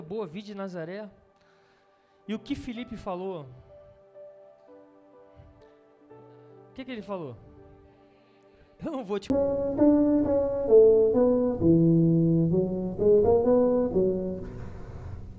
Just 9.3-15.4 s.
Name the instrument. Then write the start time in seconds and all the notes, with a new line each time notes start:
tuba
9.30 C#4
9.77 D4
10.24 C#4
10.68 A3
11.13 B3
11.60 E3
12.51 F#3
12.99 G#3
13.24 A#3
13.44 B3
13.93 F#3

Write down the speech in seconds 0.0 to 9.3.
boa vir de Nazaré? E o que Felipe falou? O que, que ele falou? Eu não vou te